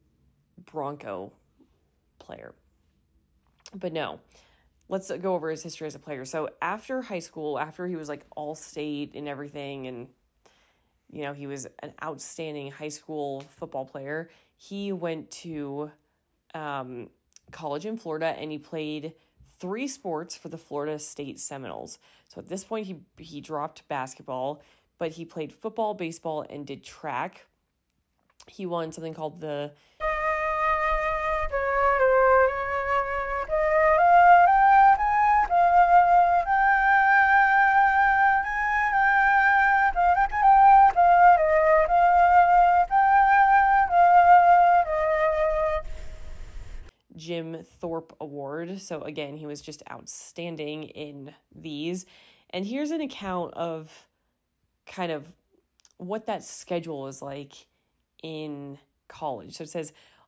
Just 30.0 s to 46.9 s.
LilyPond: \new Staff \with { instrumentName = "flute" } { \time 4/4 \tempo 4 = 121 dis''2. cis''4 | c''4 cis''2 dis''4 | f''4 g''4 gis''4 f''4~ | f''4 g''2.~ |
g''4 gis''4 g''2 | f''8 g''16 gis''16 g''4 f''4 dis''4 | f''2 g''2 | f''2 dis''2 | }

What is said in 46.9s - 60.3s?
Jim Thorpe Award. So again, he was just outstanding in these. And here's an account of kind of what that schedule was like in college. So it says